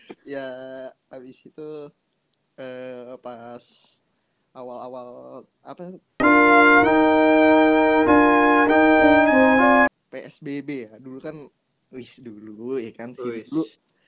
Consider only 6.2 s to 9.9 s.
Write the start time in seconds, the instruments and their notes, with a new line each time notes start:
6.20 tuba D4, trombone F4, horn A#4, trumpet F5
6.82 tuba D#4, trombone D#4, trumpet G5
8.05 tuba D4, trombone F4, trumpet G#5
8.66 tuba D#4, trombone D#4, trumpet G5
9.00 tuba D4
9.26 tuba C4, horn C5, trumpet G#5
9.58 trombone F4, horn D5